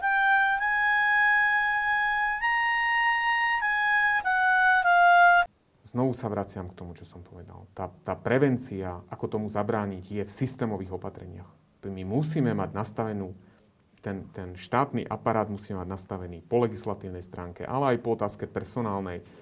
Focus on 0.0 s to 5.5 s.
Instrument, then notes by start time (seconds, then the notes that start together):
clarinet
0.00 G5
0.59 G#5
2.40 A#5
3.60 G#5
4.23 F#5
4.83 F5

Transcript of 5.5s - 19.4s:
znovu sa vraciam k tomu, čo som povedal. Tá, tá prevencia, ako tomu zabrániť, je v systémových opatreniach. My musíme mať nastavenú ten, ten štátny aparát musí mať nastavený po legislatívnej stránke, ale aj po otázke personálnej.